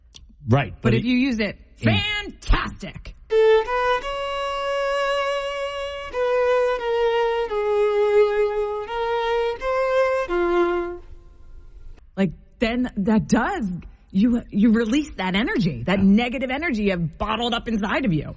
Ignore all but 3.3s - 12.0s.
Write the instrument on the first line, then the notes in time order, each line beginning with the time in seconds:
violin
3.30 A4
3.66 B4
4.02 C#5
6.13 B4
6.79 A#4
7.48 G#4
8.86 A#4
9.60 C5
10.28 F4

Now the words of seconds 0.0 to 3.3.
Right. But, if it- you use it mm. fantastic,